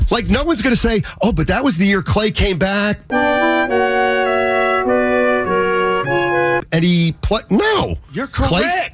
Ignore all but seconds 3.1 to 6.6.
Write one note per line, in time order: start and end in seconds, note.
3.10 3.68 B3
3.10 3.37 D4
3.10 3.67 D5
3.10 3.69 G5
3.37 3.66 E4
3.66 4.84 A#3
3.66 6.02 F#4
3.66 4.85 C#5
3.66 4.25 F#5
4.25 4.84 E5
4.84 5.43 B3
4.84 5.44 B4
4.84 5.45 D5
5.45 6.03 F#3
5.45 6.05 A#4
5.45 6.04 C#5
6.03 6.60 C#3
6.03 6.60 F4
6.03 6.31 C#5
6.03 6.60 G#5
6.31 6.60 B4